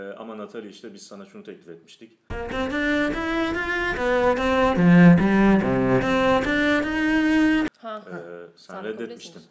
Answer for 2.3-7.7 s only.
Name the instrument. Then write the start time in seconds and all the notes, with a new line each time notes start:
cello
2.30 A#3
2.52 C4
2.70 D4
3.14 E4
3.54 F4
3.96 B3
4.37 C4
4.76 F3
5.19 G3
5.62 C3
6.01 C4
6.45 D4
6.83 D#4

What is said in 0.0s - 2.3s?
ama Natalie işte biz sana şunu teklif etmiştik.